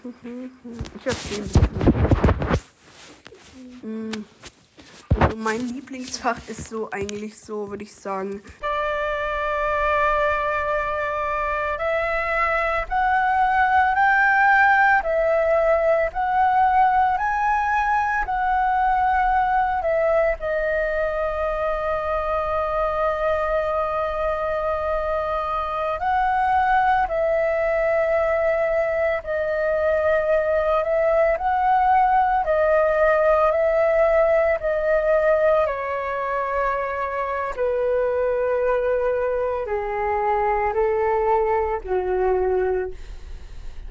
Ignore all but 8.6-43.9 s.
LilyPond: \new Staff \with { instrumentName = "flute" } { \time 4/4 \tempo 4 = 56 d''2. e''4 | fis''4 g''4 e''4 fis''4 | gis''4 fis''4. e''8 dis''4~ | dis''1~ |
dis''16 fis''4 e''2 dis''8.~ | dis''8. e''8 fis''4 dis''4 e''8.~ | e''16 dis''4 cis''4.~ cis''16 b'4~ | b'4 gis'4 a'4 fis'4 | }